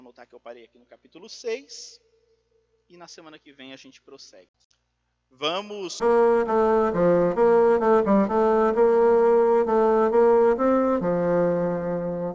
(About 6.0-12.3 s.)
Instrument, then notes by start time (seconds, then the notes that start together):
bassoon
6.00 A#3
6.46 A3
6.93 F3
7.35 A#3
7.79 A3
8.05 G3
8.28 A3
8.74 A#3
9.65 A3
10.10 A#3
10.56 C4
11.00 F3